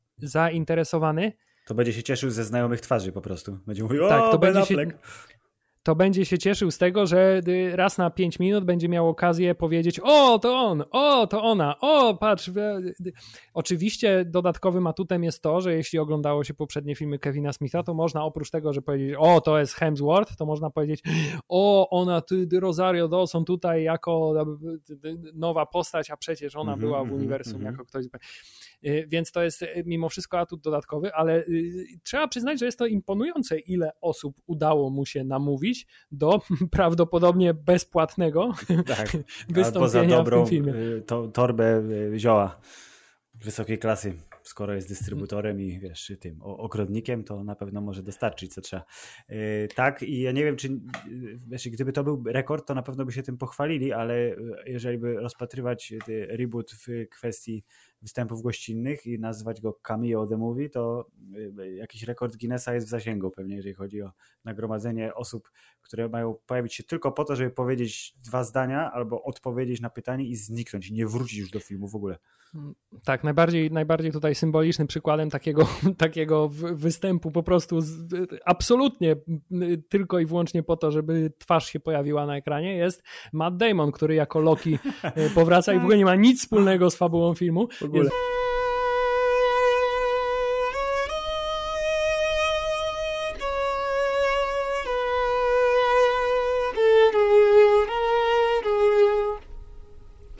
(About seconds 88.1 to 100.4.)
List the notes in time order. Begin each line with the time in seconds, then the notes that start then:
88.10 B4
90.73 C#5
91.09 D#5
93.39 C#5
94.85 B4
96.75 A4
97.13 G#4
97.87 A#4
98.62 G#4